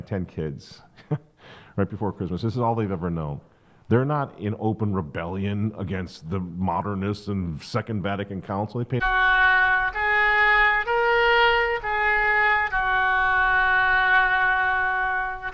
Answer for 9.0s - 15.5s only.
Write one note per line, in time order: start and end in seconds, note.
9.00 9.91 F#4
9.94 10.85 G#4
10.85 11.79 A#4
11.82 12.70 G#4
12.70 15.52 F#4